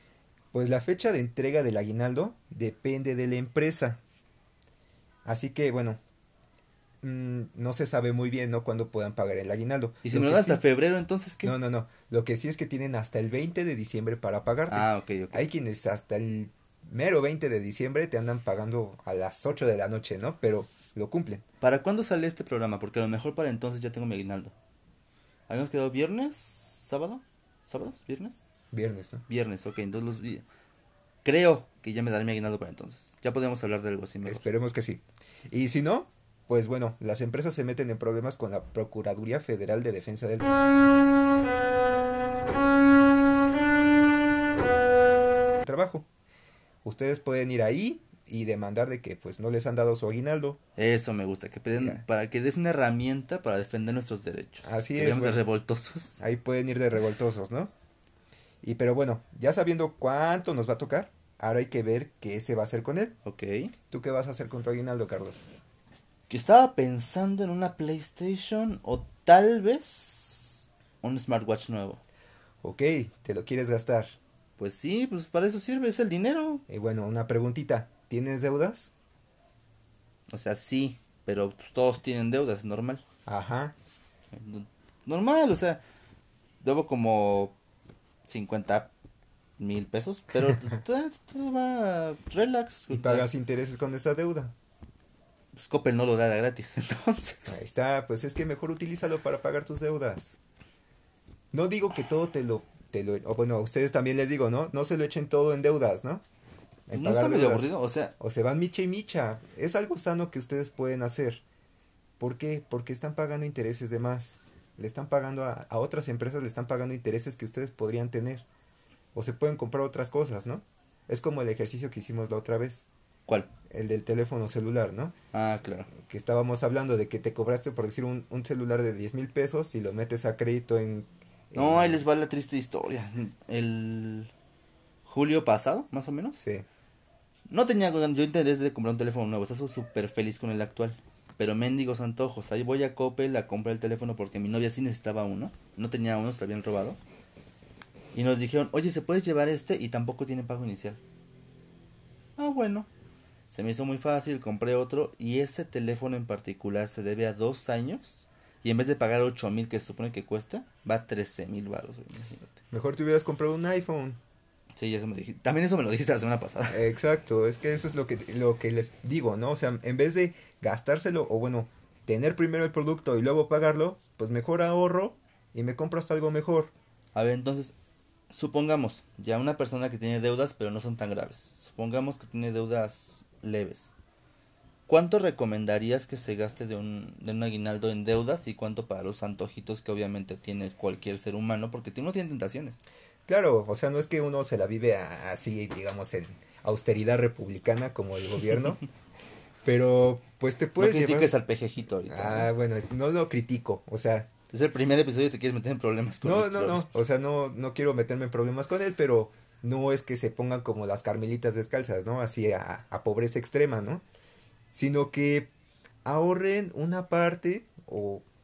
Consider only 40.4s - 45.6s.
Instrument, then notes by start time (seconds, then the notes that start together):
double bass
40.40 C#4
41.43 B3
42.52 C#4
43.53 D4
44.61 B3